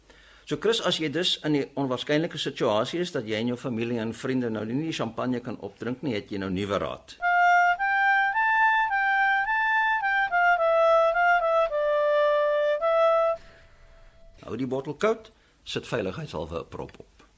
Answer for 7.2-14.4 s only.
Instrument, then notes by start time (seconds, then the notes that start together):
clarinet
7.20 F5
7.77 G5
8.33 A5
8.89 G5
9.45 A5
10.01 G5
10.29 F5
10.57 E5
11.13 F5
11.40 E5
11.69 D5
12.80 E5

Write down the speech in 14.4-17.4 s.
Hou die bottel koud, sit veiligheidshalwe 'n prop op.